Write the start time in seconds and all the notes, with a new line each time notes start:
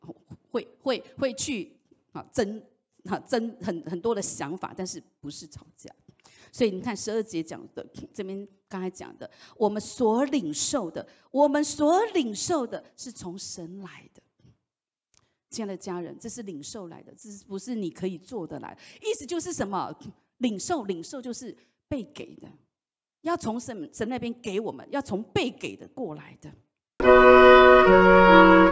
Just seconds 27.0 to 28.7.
27.00 B2 F#4 B4 D#5
27.85 F#3 A#4 C#5
28.27 E4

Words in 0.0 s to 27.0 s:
会会会去啊争。哈，争很很多的想法，但是不是吵架。所以你看十二节讲的，这边刚才讲的，我们所领受的，我们所领受的是从神来的。亲爱的家人，这是领受来的，这是不是你可以做的来？意思就是什么？领受，领受就是被给的，要从神神那边给我们，要从被给的过来的。